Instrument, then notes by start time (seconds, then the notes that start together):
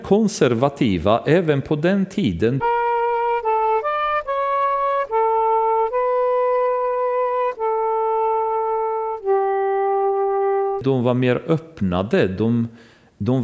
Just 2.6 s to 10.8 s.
saxophone
2.60 A#4
3.42 A4
3.81 D5
4.24 C#5
5.09 A4
5.90 B4
7.56 A4
9.19 G4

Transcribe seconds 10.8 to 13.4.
de var mer öppnade. De, de